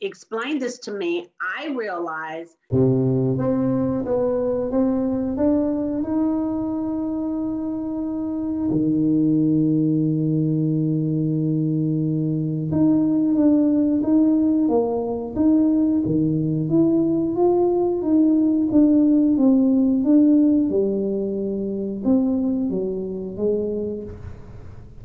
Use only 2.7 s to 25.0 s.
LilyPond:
\new Staff \with { instrumentName = "tuba" } { \time 4/4 \tempo 4 = 90 c4 c'4 b4 c'4 | d'4 dis'2.~ | dis'4 dis2.~ | dis2. dis'4 |
d'4 dis'4 ais4 dis'4 | dis4 e'4 f'4 dis'4 | d'4 c'4 d'4 g4~ | g4 c'4 fis4 gis4 | }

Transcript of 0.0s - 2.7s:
explained this to me, I realized